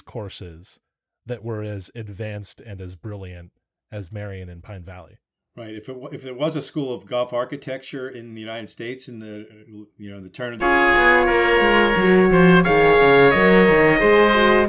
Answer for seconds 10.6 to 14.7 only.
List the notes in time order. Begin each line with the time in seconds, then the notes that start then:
10.60 C#4 F4 G#4 C#5
10.96 B3
11.26 A#3 A#4
11.60 G#3
11.96 F#3 F#4
12.31 F3 C5
12.63 D#3 G#4 C#5 F5
13.00 C#3
13.30 F#3 A#4 D#5
13.69 D#3
13.99 G#3 G#4 C5
14.34 F#4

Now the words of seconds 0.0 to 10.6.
courses that were as advanced and as brilliant as Merion and Pine Valley. Right. If it, if there was a school of golf architecture in the United States in the you know the turn of